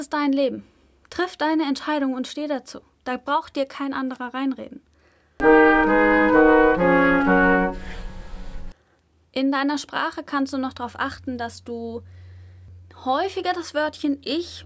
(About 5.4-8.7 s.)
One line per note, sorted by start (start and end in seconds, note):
5.40 5.85 D#3
5.40 6.79 D#4
5.40 5.86 G4
5.40 5.87 A#4
5.85 6.31 G#3
5.85 6.32 G#4
5.85 6.77 B4
6.31 6.76 D#3
6.31 6.78 F#4
6.76 7.22 F3
6.76 7.71 C#4
6.76 7.24 G#4
6.76 7.23 C#5
7.25 7.71 F#3
7.25 7.72 F#4
7.25 7.72 A#4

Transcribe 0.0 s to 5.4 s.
ist dein Leben. Triff deine Entscheidung und steh dazu. Da braucht dir kein anderer reinreden.